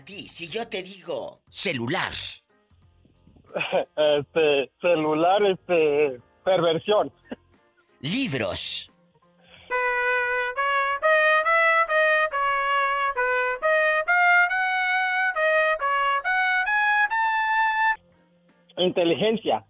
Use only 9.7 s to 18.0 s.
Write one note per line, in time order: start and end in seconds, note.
9.70 10.55 B4
10.55 10.99 C#5
11.02 11.44 D#5
11.44 11.87 E5
11.87 12.31 D#5
12.31 13.15 C#5
13.15 13.59 B4
13.62 14.05 D#5
14.06 14.49 F5
14.49 15.35 F#5
15.35 15.78 D#5
15.79 16.23 C#5
16.23 16.65 F#5
16.65 17.09 G#5
17.10 17.96 A5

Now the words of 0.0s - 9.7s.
ti si yo te digo celular? Este, celular, este, perversión. Libros.